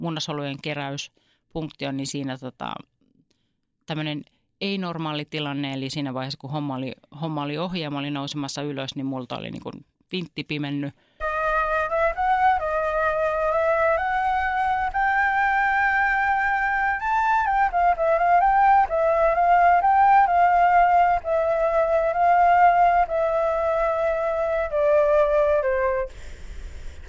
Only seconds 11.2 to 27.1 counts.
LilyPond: \new Staff \with { instrumentName = "flute" } { \time 4/4 \tempo 4 = 129 dis''4. e''8 fis''4 dis''4~ | dis''4 e''4 fis''2 | g''1~ | g''8 a''4 g''8 f''8 e''8 f''8 g''8~ |
g''8 e''4 f''4 g''4 f''8~ | f''4. e''2 f''8~ | f''4. e''2~ e''8~ | e''4 d''2 c''4 | }